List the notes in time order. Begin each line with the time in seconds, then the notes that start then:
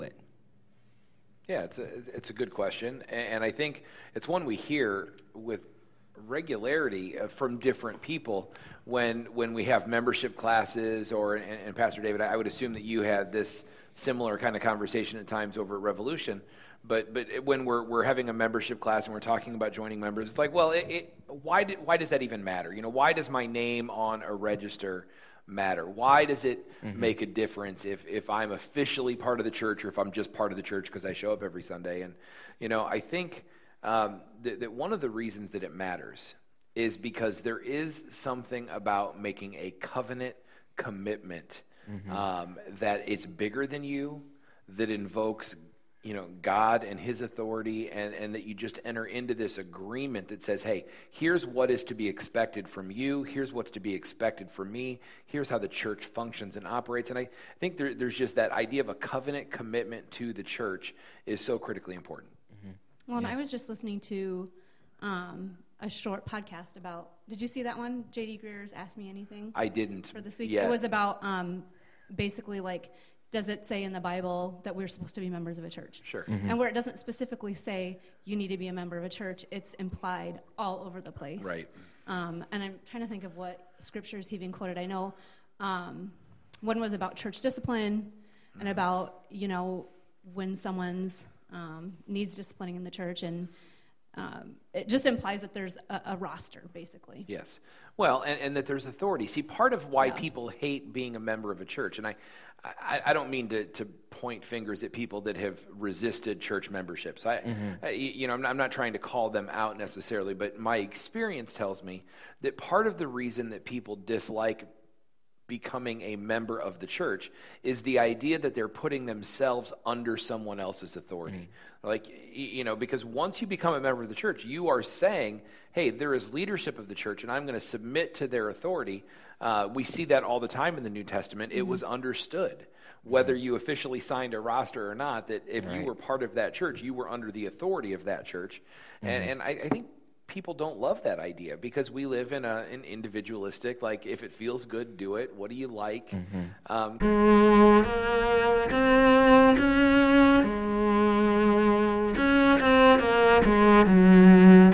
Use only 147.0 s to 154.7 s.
147.00 G#3
147.84 A#3
148.70 C4
149.58 C#4
150.43 G#3
152.16 C#4
152.59 C4
152.99 A#3
153.44 G#3
153.86 F#3